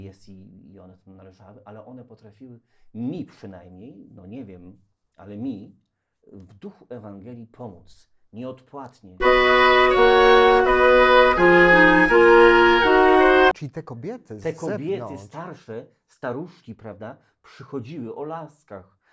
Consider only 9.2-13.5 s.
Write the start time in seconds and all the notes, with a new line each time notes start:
9.20 B3 F#4 B4 D#5
9.90 C#5 F#5
9.96 A#3
10.64 B3 B4 D#5
11.36 F3 F4 G#4 G#5
11.70 D#4
12.08 A#3 F4 A#4
12.81 D#4 F#4 F#5
13.19 C5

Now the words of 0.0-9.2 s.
jest i, i one tam należały, ale one potrafiły mi przynajmniej, no nie wiem, ale mi w duchu Ewangelii pomóc, nieodpłatnie.